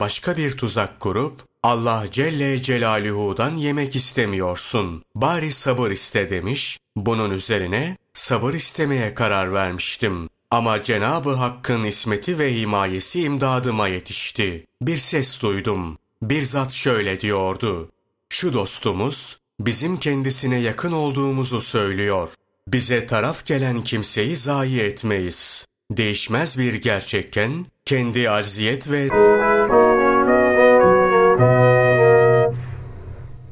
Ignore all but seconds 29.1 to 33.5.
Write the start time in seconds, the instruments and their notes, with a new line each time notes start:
29.10 tuba G#3, trombone D#4, horn G#4, trumpet B4
29.40 trombone E4
29.67 tuba A#3, trombone D#4, horn F#4, trumpet C#5
29.97 trombone C#4
30.25 tuba B3, trumpet D#5
30.55 trombone B3
30.79 tuba F#3, trumpet C#5
31.09 trombone A#3
31.38 tuba B2, trombone B3, trumpet D#5
31.95 trombone A#3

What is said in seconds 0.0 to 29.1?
başka bir tuzak kurup Allah Celle Celaluhu'dan yemek istemiyorsun. Bari sabır iste demiş. Bunun üzerine sabır istemeye karar vermiştim. Ama Cenabı Hakk'ın ismeti ve himayesi imdadıma yetişti. Bir ses duydum. Bir zat şöyle diyordu. Şu dostumuz bizim kendisine yakın olduğumuzu söylüyor. Bize taraf gelen kimseyi zayi etmeyiz. Değişmez bir gerçekken kendi acziyet ve